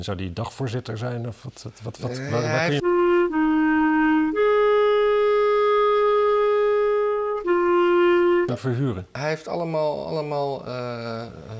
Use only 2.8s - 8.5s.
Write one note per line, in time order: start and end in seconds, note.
2.80 3.29 F4
3.29 4.32 D#4
4.32 7.43 G#4
7.44 8.47 F4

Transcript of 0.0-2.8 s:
Zou hij dagvoorzitter zijn of wat, wat, wat, wat- Nee, waar, waar hij kun je